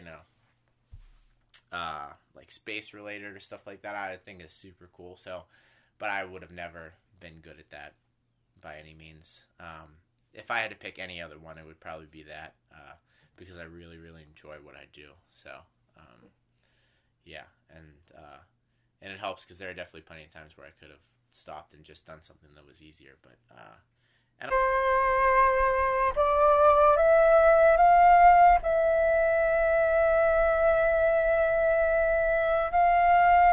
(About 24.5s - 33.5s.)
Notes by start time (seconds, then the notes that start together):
24.50 C5
26.15 D5
26.97 E5
27.77 F5
28.62 E5
32.71 F5